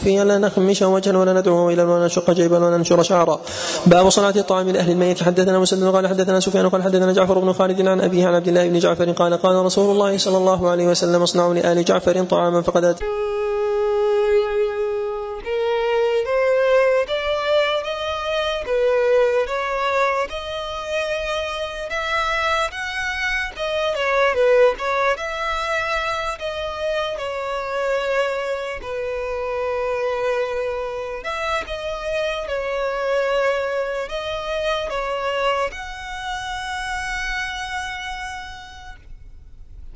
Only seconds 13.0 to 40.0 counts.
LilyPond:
\new Staff \with { instrumentName = "violin" } { \time 4/4 \tempo 4 = 74 gis'2. ais'4 | c''4 d''4 dis''4 b'4 | cis''4 dis''2 e''4 | fis''4 dis''8 cis''8 b'8 cis''8 e''4~ |
e''8 dis''4 cis''2 b'8~ | b'2~ b'8 e''8 dis''4 | cis''2 dis''4 cis''4 | fis''1 | }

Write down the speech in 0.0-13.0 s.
فيه ألا نخمش وجها ولا ندعوه إلى ولا نشق جيبا ولا ننشر شعرا. باب صلاة الطعام لأهل الميت. حدثنا مسدد قال حدثنا سفيان قال حدثنا جعفر بن خالد عن أبيه عن عبد الله بن جعفر قال قال رسول الله صلى الله عليه وسلم اصنعوا لآل جعفر طعاما فقد